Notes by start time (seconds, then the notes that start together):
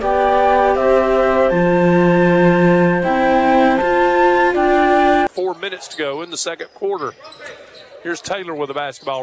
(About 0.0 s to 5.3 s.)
0.00 B3 G4 D5 G5
0.74 C4 C5 E5
1.49 F3 F4 A5
3.02 C4 E4 G5
3.76 F4 A5
4.53 D4 D5 G5